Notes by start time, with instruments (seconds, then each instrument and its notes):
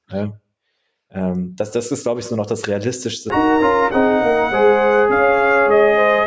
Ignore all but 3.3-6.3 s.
3.30 tuba D#4, trombone F#4, horn A#4, trumpet A#5
3.61 tuba C#4, trombone F4
3.91 tuba C4, trombone D#4, horn G#4, trumpet F#5
4.20 tuba A#3, horn A#4
4.51 tuba G#3, trombone G#4, horn C5
5.09 tuba C#4, horn C#5, trumpet F5
5.67 tuba G#3, trumpet D#5
5.95 horn C5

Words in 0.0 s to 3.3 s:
Ne? Ähm, das, das ist, glaube ich, so noch das realistischste